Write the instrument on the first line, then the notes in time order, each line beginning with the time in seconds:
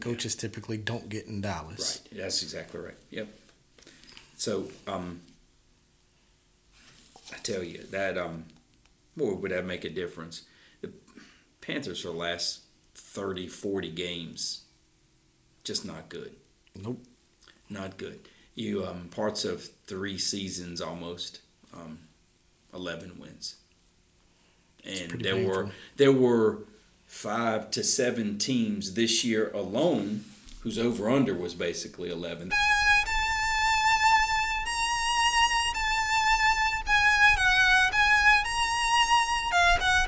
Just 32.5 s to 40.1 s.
violin
32.50 G#5
33.06 A5
34.65 A#5
35.73 A5
36.86 G#5
37.36 F#5
37.92 G#5
38.44 A#5
39.51 F5
39.80 F#5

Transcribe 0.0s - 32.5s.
coaches typically don't get in Dallas. Right. That's exactly right. Yep. So, um, I tell you that um, boy, would that make a difference? The Panthers for the last 30, 40 games, just not good. Nope. Not good. You um, parts of three seasons almost, um, eleven wins, and there were there were five to seven teams this year alone whose over under was basically eleven.